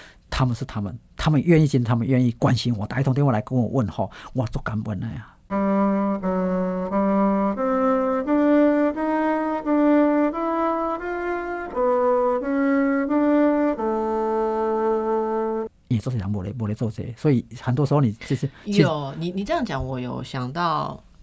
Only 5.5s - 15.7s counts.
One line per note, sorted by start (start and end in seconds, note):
5.50 6.18 G3
6.22 6.89 F#3
6.89 7.55 G3
7.55 8.24 C4
8.25 8.94 D4
8.94 9.63 D#4
9.64 10.32 D4
10.32 10.99 E4
10.99 11.68 F4
11.73 12.40 B3
12.40 13.07 C#4
13.07 13.76 D4
13.76 15.66 A3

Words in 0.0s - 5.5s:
他们是他们，他们愿意见，他们愿意关心我，打一通电话来跟我问候，我做感恩的呀。